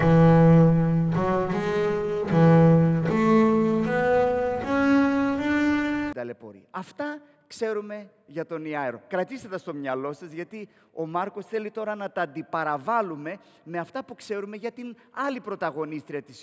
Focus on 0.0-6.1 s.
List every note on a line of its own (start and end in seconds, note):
0.00 1.14 E3
1.15 1.53 F#3
1.53 2.30 G#3
2.30 3.07 E3
3.08 3.85 A3
3.85 4.62 B3
4.63 5.38 C#4
5.38 6.13 D4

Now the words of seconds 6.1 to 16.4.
ταλαιπωρεί. Αυτά ξέρουμε για τον Ιάιρο. Κρατήστε τα στο μυαλό σας, γιατί ο Μάρκος θέλει τώρα να τα αντιπαραβάλουμε με αυτά που ξέρουμε για την άλλη πρωταγωνίστρια της